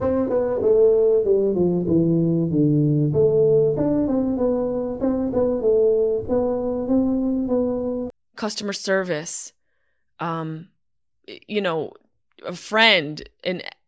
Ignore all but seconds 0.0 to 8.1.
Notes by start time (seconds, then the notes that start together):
0.00 C4
0.29 B3
0.61 A3
1.24 G3
1.54 F3
1.88 E3
2.50 D3
3.12 A3
3.76 D4
4.07 C4
4.37 B3
5.00 C4
5.33 B3
5.61 A3
6.28 B3
6.88 C4
7.48 B3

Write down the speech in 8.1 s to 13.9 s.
customer service, um, you know, a friend, and